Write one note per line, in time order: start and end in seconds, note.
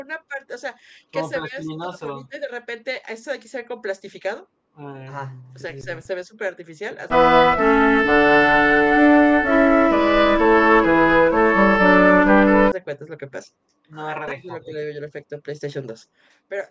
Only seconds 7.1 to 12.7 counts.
7.10 7.55 E3
7.10 7.56 B3
7.10 7.57 B4
7.10 8.02 E5
7.57 8.04 A3
7.57 8.03 C#4
7.57 9.90 A4
8.03 8.95 D3
8.03 9.43 D4
8.03 9.45 F#5
8.95 9.42 D4
9.42 9.89 C#4
9.42 11.79 E4
9.42 9.91 E5
9.90 10.37 G#3
9.90 10.37 B4
9.90 10.38 D5
10.38 10.84 A3
10.38 10.82 A4
10.38 10.84 C#5
10.82 11.31 E3
10.82 11.29 G#4
10.82 11.31 B4
11.31 11.54 A3
11.31 12.26 A4
11.31 11.78 C#5
11.55 11.78 G3
11.78 12.24 F#3
11.78 12.72 D4
11.78 12.25 D5
12.24 12.71 G3
12.24 12.45 G4
12.24 12.72 B4
12.45 12.69 A4